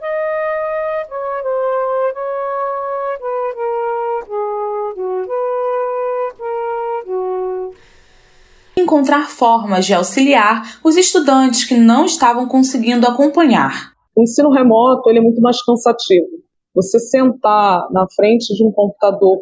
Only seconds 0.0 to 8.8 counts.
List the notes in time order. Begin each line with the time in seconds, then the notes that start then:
0.00 D#5
1.08 C#5
1.42 C5
2.12 C#5
3.19 B4
3.53 A#4
4.26 G#4
4.93 F#4
5.27 B4
6.39 A#4
7.03 F#4